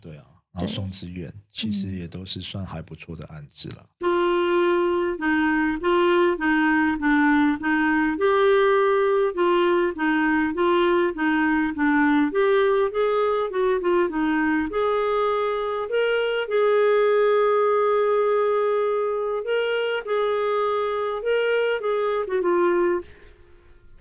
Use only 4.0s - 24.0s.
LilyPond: \new Staff \with { instrumentName = "clarinet" } { \time 4/4 \tempo 4 = 101 f'2 dis'4 f'4 | dis'4 d'4 dis'4 g'4~ | g'4 f'4 dis'4 f'4 | dis'4 d'4 g'4 gis'4 |
fis'8 f'8 dis'4 gis'2 | ais'4 gis'2.~ | gis'2 ais'4 gis'4~ | gis'4 ais'4 gis'8. fis'16 f'4 | }